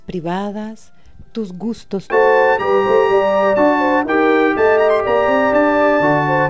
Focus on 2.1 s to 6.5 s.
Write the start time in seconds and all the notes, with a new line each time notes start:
2.10 A3 F#4 C5 A5
2.58 G3 G4 B4 A#5
2.83 A3 C5
3.09 G3 D5
3.55 D4 F#4 A5
3.78 C5
4.04 D#4 G4 A#4 G5
4.56 A3 D#5 A5
4.78 A#5
4.89 C6
5.03 A#3 D5 A#5
5.26 C4
5.52 D4 A5
6.00 D3 F#4
6.27 C5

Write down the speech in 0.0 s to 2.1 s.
privadas, tus gustos